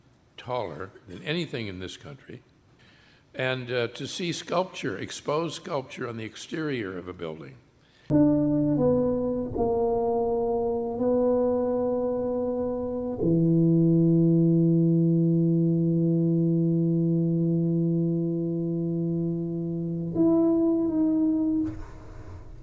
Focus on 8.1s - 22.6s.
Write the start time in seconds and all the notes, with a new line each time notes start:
8.10 D4
8.77 B3
9.56 A#3
10.98 B3
13.21 E3
20.15 E4
20.87 D#4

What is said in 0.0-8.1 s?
taller than anything in this country, and uh, to see sculpture, exposed sculpture on the exterior of a building.